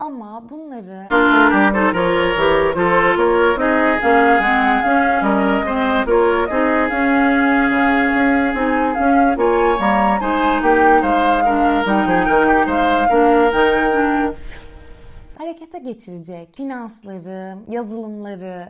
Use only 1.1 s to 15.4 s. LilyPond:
<<
  \new Staff \with { instrumentName = "flute" } { \time 4/4 \tempo 4 = 145 ais'4. c''8 cis''2 | c''4 cis''4 dis''4 f''4 | fis''4 f''4 dis''2 | cis''4 dis''4 f''2~ |
f''2 gis''4 f''4 | gis''4 ais''4 gis''4 g''4 | f''2 g''2 | f''2 g''2 | }
  \new Staff \with { instrumentName = "oboe" } { \time 4/4 f'4 g'8 a'8 ais'2 | a'4 ais'4 gis'2~ | gis'2 ais'4 c''4 | ais'4 gis'2.~ |
gis'1 | cis''2 c''4 g'4 | c''4 ais'4. gis'8 ais'8 g'8 | c''4 ais'2. | }
  \new Staff \with { instrumentName = "clarinet" } { \time 4/4 d'4. dis'8 f'4 g'4 | f'2 dis'4 cis'4 | c'4 cis'2 c'4 | f'4 dis'4 cis'2~ |
cis'2 dis'4 cis'4 | f'4 ais4 dis'2~ | dis'4 d'4 dis'2~ | dis'4 d'4 dis'4 d'4 | }
  \new Staff \with { instrumentName = "bassoon" } { \time 4/4 ais8 a8 g4 f4 e4 | f4 ais4 c'4 ais4 | gis4 cis'4 g4 gis4 | ais4 c'4 cis'2 |
cis4 cis'4 c'4 cis'4 | ais4 g4 gis4 ais4 | gis2 g8 f8 dis4 | gis4 ais4 dis2 | }
>>